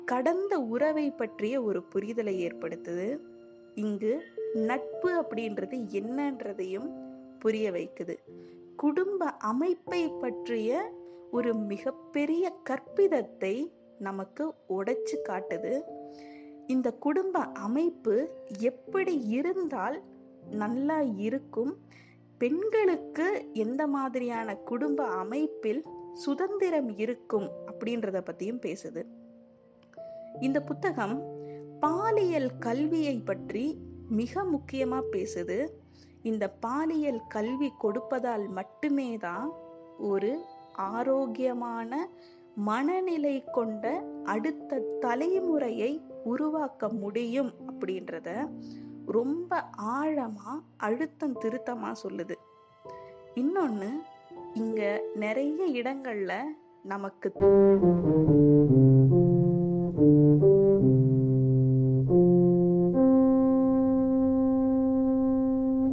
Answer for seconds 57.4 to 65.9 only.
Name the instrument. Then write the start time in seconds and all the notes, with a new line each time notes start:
tuba
57.40 G3
57.81 F3
58.04 D#3
58.26 D3
58.68 C3
59.10 F3
59.96 D3
60.40 G3
60.80 C3
62.09 F3
62.93 C4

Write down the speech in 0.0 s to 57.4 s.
கடந்த உறவை பற்றிய ஒரு புரிதலை ஏற்படுத்துது. இங்கு நட்பு அப்படின்றது என்னன்றதையும் புரிய வைக்குது. குடும்ப அமைப்பை பற்றிய ஒரு மிகப்பெரிய கற்பிதத்தை நமக்கு உடைச்சு காட்டுது. இந்த குடும்ப அமைப்பு எப்படி இருந்தால் நல்லா இருக்கும். பெண்களுக்கு எந்த மாதிரியான குடும்ப அமைப்பில் சுதந்திரம் இருக்கும் அப்படின்றத பற்றியும் பேசுது. இந்த புத்தகம் பாலியல் கல்வியை பற்றி மிக முக்கியமாக பேசுது. இந்த பாலியல் கல்வி கொடுப்பதால் மட்டுமே தான் ஒரு ஆரோக்கியமான மனநிலை கொண்ட அடுத்த தலைமுறையை உருவாக்க முடியும் அப்படின்றத ரொம்ப ஆழமாக அழுத்தம் திருத்தமாக சொல்லுது. இன்னொன்று இங்கே நிறைய இடங்களில் நமக்கு